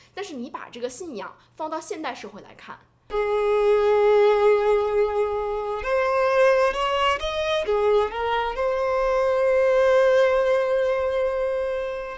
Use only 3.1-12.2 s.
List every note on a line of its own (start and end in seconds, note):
3.10 5.83 G#4
5.83 6.73 C5
6.73 7.19 C#5
7.20 7.65 D#5
7.66 8.10 G#4
8.10 8.55 A#4
8.55 12.17 C5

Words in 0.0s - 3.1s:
但是你把这个信仰放到现代社会来看，